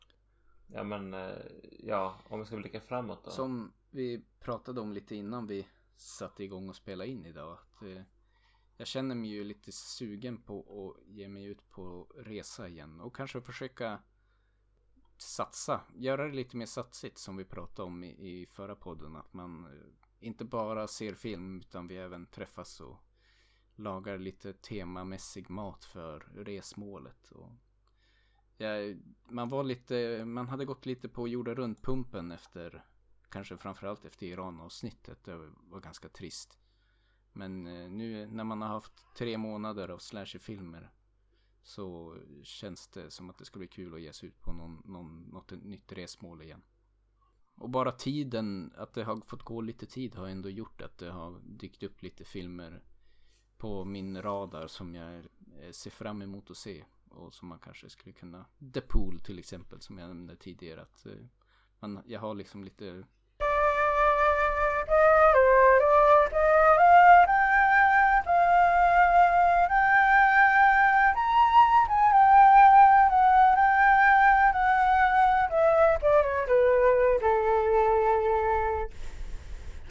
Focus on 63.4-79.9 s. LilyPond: \new Staff \with { instrumentName = "flute" } { \time 4/4 \tempo 4 = 124 d''2. dis''4 | c''4 d''4 dis''4 f''4 | g''2 f''2~ | f''4 g''2. |
ais''4. gis''8 g''2 | fis''4 g''2 fis''4~ | fis''4 e''4 d''8 cis''8 b'4~ | b'8 a'2.~ a'8 | }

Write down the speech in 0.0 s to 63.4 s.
Ja men eh, ja om vi ska blicka framåt då. Som vi pratade om lite innan vi satte igång och spela in idag. Att, eh, jag känner mig ju lite sugen på att ge mig ut på resa igen och kanske försöka satsa, göra det lite mer satsigt som vi pratade om i, i förra podden. Att man eh, inte bara ser film utan vi även träffas och lagar lite temamässig mat för resmålet. Och ja, man var lite, man hade gått lite på jorden runt pumpen efter, kanske framförallt efter Iran avsnittet. Det var ganska trist. Men eh, nu när man har haft tre månader av slasherfilmer så känns det som att det skulle bli kul att ge sig ut på någon, någon, något nytt resmål igen. Och bara tiden, att det har fått gå lite tid har ändå gjort att det har dykt upp lite filmer på min radar som jag ser fram emot att se. Och som man kanske skulle kunna, The Pool till exempel som jag nämnde tidigare. Att eh, man, jag har liksom lite